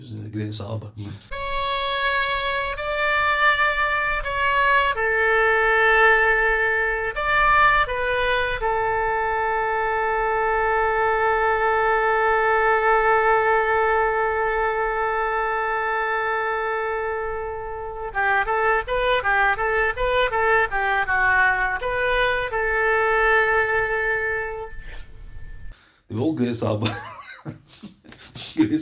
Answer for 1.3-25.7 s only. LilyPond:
\new Staff \with { instrumentName = "oboe" } { \time 4/4 \tempo 4 = 82 cis''2 d''2 | cis''4 a'2. | d''4 b'4 a'2~ | a'1~ |
a'1~ | a'2. g'8 a'8 | b'8 g'8 a'8 b'8 a'8 g'8 fis'4 | b'4 a'2. | }